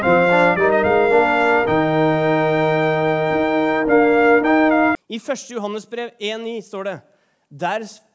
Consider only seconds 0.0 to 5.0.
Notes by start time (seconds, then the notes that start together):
0.00 F3 C4 C5 F5
0.30 D4
0.56 G3 D#4 A#4 D5
0.71 D#5
0.83 G#3 F5
1.10 A#3 D4
1.66 D#3 D#4 G5
3.30 D#4
3.86 A#3 D4 F5
4.40 D#4 G5
4.70 F5